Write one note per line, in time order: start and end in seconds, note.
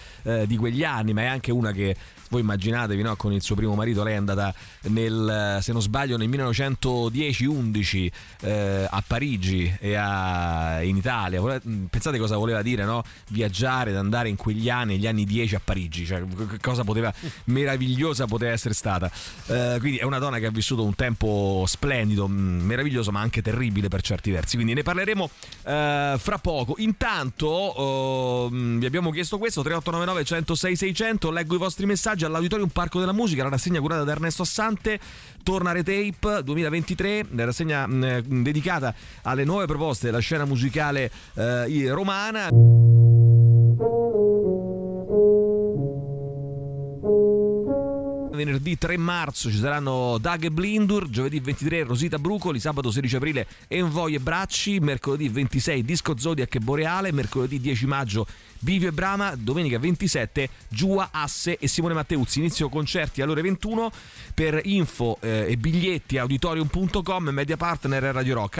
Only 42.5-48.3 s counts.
42.50 43.79 A#2
43.80 44.12 A#3
44.12 44.43 G#3
44.43 45.07 F#3
45.10 45.74 G#3
45.74 47.03 C#3
47.03 47.66 G#3
47.66 48.31 C#4